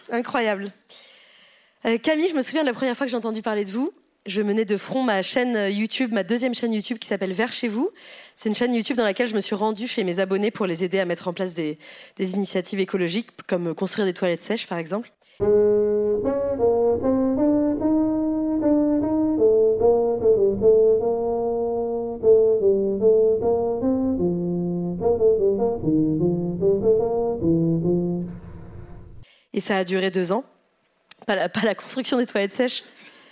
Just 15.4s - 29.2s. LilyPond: \new Staff \with { instrumentName = "tuba" } { \time 4/4 \tempo 4 = 150 gis2 cis'4 ais4 | c'4 d'4 dis'2 | d'4 dis'4 a4 ais4 | a8 g8 a4 ais2~ |
ais4 a4 g4 a4 | ais4 c'4 f2 | ais8 a8 g8 ais8 dis4 f4 | g8 a8 ais4 e4 f4 | }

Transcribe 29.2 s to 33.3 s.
Et ça a duré deux ans. Pas la, pas la construction des toilettes sèches.